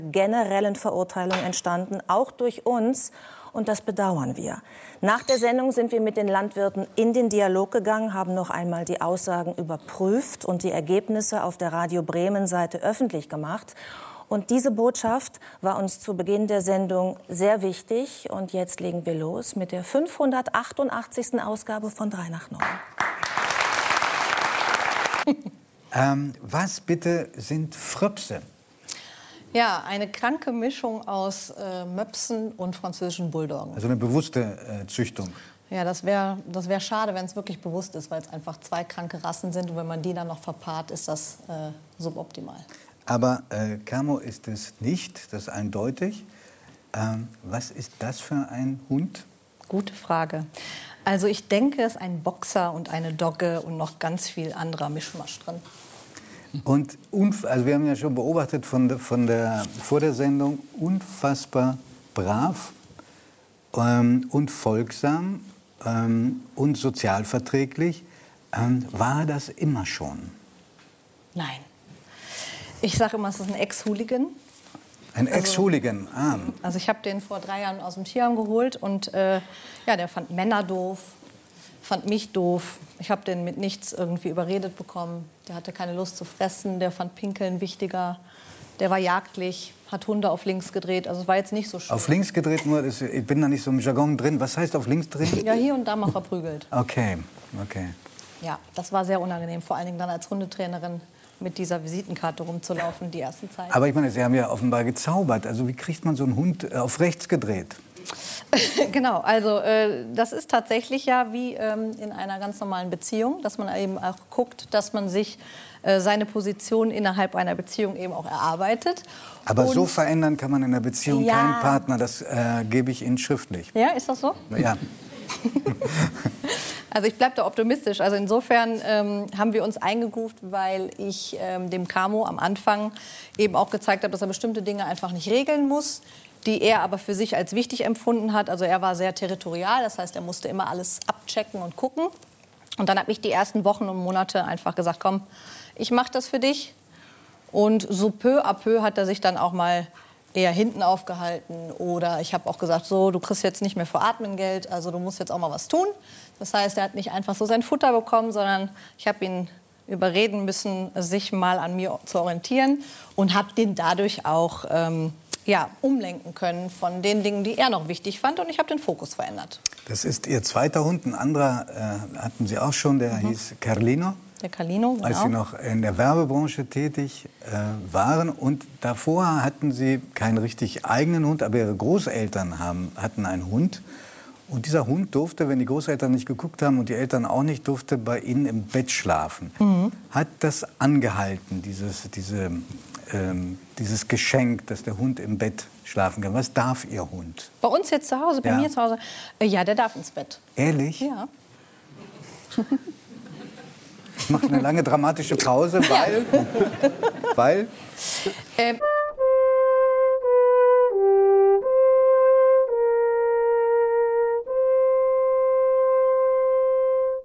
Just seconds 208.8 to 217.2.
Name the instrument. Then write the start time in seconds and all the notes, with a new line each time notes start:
horn
208.80 D5
209.17 C5
210.21 B4
210.90 G4
211.62 C5
212.68 A#4
214.46 C5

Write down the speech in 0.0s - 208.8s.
generellen Verurteilung entstanden, auch durch uns und das bedauern wir. Nach der Sendung sind wir mit den Landwirten in den Dialog gegangen, haben noch einmal die Aussagen überprüft und die Ergebnisse auf der Radio Bremen Seite öffentlich gemacht. Und diese Botschaft war uns zu Beginn der Sendung sehr wichtig. Und jetzt legen wir los mit der 588. Ausgabe von 3 nach 9. ähm, was bitte sind Fröpse? Ja, eine kranke Mischung aus äh, Möpsen und französischen Bulldoggen. Also eine bewusste äh, Züchtung. Ja, das wäre das wär schade, wenn es wirklich bewusst ist, weil es einfach zwei kranke Rassen sind. Und wenn man die dann noch verpaart, ist das äh, suboptimal. Aber äh, Camo ist es nicht, das ist eindeutig. Ähm, was ist das für ein Hund? Gute Frage. Also ich denke, es ist ein Boxer und eine Dogge und noch ganz viel anderer Mischmasch drin. Und also wir haben ja schon beobachtet von der, von der, vor der Sendung, unfassbar brav ähm, und folgsam ähm, und sozialverträglich. Ähm, war das immer schon? Nein. Ich sage immer, es ist ein Ex-Hooligan. Ein also, Ex-Hooligan, ah. Also ich habe den vor drei Jahren aus dem Tierheim geholt und äh, ja, der fand Männer doof, fand mich doof. Ich habe den mit nichts irgendwie überredet bekommen. Der hatte keine Lust zu fressen, der fand Pinkeln wichtiger. Der war jagdlich, hat Hunde auf links gedreht. Also es war jetzt nicht so schön. Auf links gedreht nur, ich bin da nicht so im Jargon drin. Was heißt auf links drehen? Ja, hier und da mal verprügelt. Okay, okay. Ja, das war sehr unangenehm, vor allen Dingen dann als Hundetrainerin mit dieser Visitenkarte rumzulaufen, die ersten Zeit. Aber ich meine, Sie haben ja offenbar gezaubert. Also wie kriegt man so einen Hund äh, auf rechts gedreht? genau, also äh, das ist tatsächlich ja wie ähm, in einer ganz normalen Beziehung, dass man eben auch guckt, dass man sich äh, seine Position innerhalb einer Beziehung eben auch erarbeitet. Aber Und so verändern kann man in einer Beziehung ja. keinen Partner, das äh, gebe ich Ihnen schriftlich. Ja, ist das so? Ja. Also ich bleibe da optimistisch. Also insofern ähm, haben wir uns eingegruft, weil ich ähm, dem Camo am Anfang eben auch gezeigt habe, dass er bestimmte Dinge einfach nicht regeln muss die er aber für sich als wichtig empfunden hat. Also er war sehr territorial, das heißt, er musste immer alles abchecken und gucken. Und dann habe ich die ersten Wochen und Monate einfach gesagt, komm, ich mache das für dich. Und so peu à peu hat er sich dann auch mal eher hinten aufgehalten. Oder ich habe auch gesagt, so, du kriegst jetzt nicht mehr für Atmen Geld, also du musst jetzt auch mal was tun. Das heißt, er hat nicht einfach so sein Futter bekommen, sondern ich habe ihn überreden müssen, sich mal an mir zu orientieren und habe den dadurch auch ähm, ja, umlenken können von den Dingen, die er noch wichtig fand. Und ich habe den Fokus verändert. Das ist Ihr zweiter Hund. Ein anderer äh, hatten Sie auch schon, der mhm. hieß Carlino. Der Carlino, genau. Als Sie noch in der Werbebranche tätig äh, waren. Und davor hatten Sie keinen richtig eigenen Hund, aber Ihre Großeltern haben, hatten einen Hund. Und dieser Hund durfte, wenn die Großeltern nicht geguckt haben und die Eltern auch nicht, durfte bei ihnen im Bett schlafen. Mhm. Hat das angehalten, dieses, diese, ähm, dieses Geschenk, dass der Hund im Bett schlafen kann? Was darf Ihr Hund? Bei uns jetzt zu Hause, bei ja. mir zu Hause? Äh, ja, der darf ins Bett. Ehrlich? Ja. Ich mache eine lange dramatische Pause, weil, ja. weil ähm,